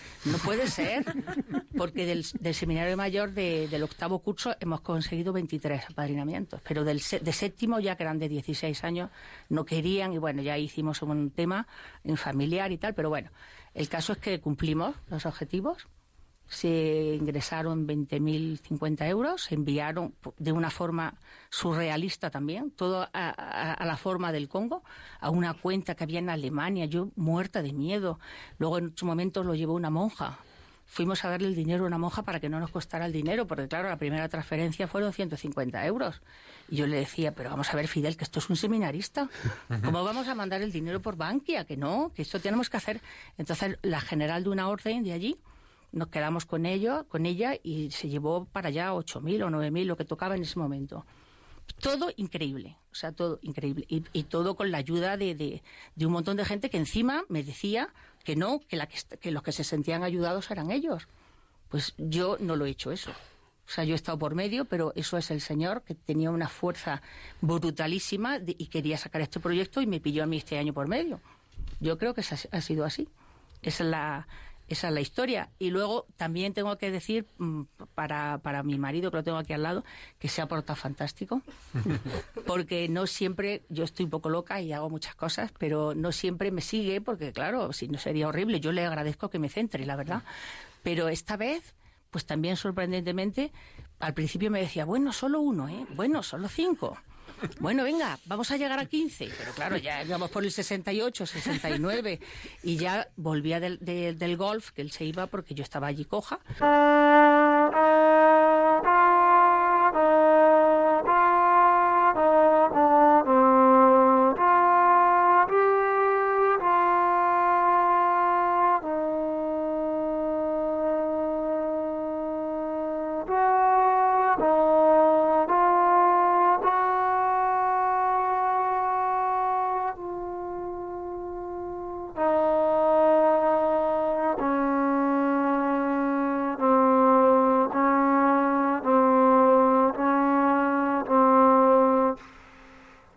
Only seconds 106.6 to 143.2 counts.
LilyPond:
\new Staff \with { instrumentName = "trombone" } { \time 4/4 \tempo 4 = 54 d'4 dis'4 f'4 dis'4 | f'4 dis'8 d'8 c'4 f'4 | g'4 f'2 dis'4~ | dis'2. fis'4 |
dis'4 f'4 fis'2~ | fis'4 f'2 dis'4~ | dis'4 cis'2 c'4 | cis'4 c'4 cis'4 c'4 | }